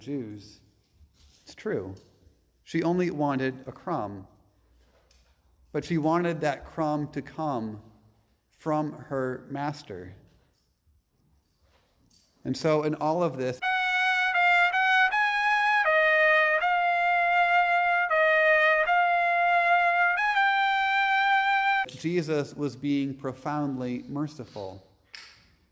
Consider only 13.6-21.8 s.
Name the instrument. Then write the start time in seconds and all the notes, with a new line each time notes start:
trumpet
13.61 F#5
14.33 F5
14.72 F#5
15.11 G#5
15.84 D#5
16.60 F5
18.09 D#5
18.86 F5
20.17 G#5
20.35 G5